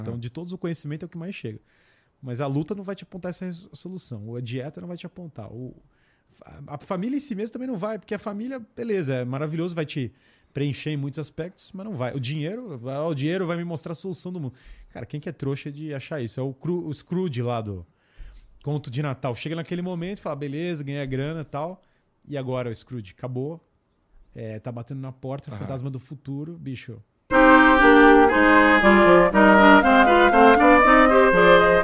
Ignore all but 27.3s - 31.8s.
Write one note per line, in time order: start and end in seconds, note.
27.30 27.82 C4
27.30 27.77 D#4
27.30 28.27 G4
27.30 27.79 C5
27.77 28.32 A#3
27.77 28.28 D4
27.77 28.30 G4
28.27 28.80 D#4
28.27 29.28 G#4
28.27 28.80 C5
28.34 28.81 G#3
28.81 29.04 G3
28.81 29.31 F4
28.81 29.32 D5
29.04 29.30 F3
29.31 29.82 G3
29.31 29.57 D#4
29.31 29.83 A#4
29.31 29.81 D#5
29.58 29.81 D4
29.81 30.31 G#3
29.81 30.06 C4
29.81 30.05 C5
29.81 30.79 F5
30.05 30.31 F4
30.05 30.31 B4
30.31 30.56 A3
30.31 30.55 C4
30.31 30.57 C5
30.55 30.84 B3
30.55 30.81 D4
30.55 31.09 D5
30.79 31.32 C4
30.79 31.09 D#4
30.79 31.30 D#5
31.09 31.32 G4
31.09 31.83 C5
31.32 31.82 F3
31.32 31.83 G#4
31.32 31.58 D5
31.58 31.83 D#5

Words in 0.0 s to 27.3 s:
Então, de todos o conhecimento é o que mais chega. Mas a luta não vai te apontar essa solução. Ou a dieta não vai te apontar. O, a a família em si mesmo também não vai, porque a família, beleza, é maravilhoso, vai te preencher em muitos aspectos, mas não vai. O dinheiro, o dinheiro vai me mostrar a solução do mundo. Cara, quem que é trouxa de achar isso? É o, Cru- o Scrooge lá do conto de Natal. Chega naquele momento e fala, beleza, ganhei grana e tal. E agora o Scrooge acabou. É, tá batendo na porta, Aham. fantasma do futuro, bicho,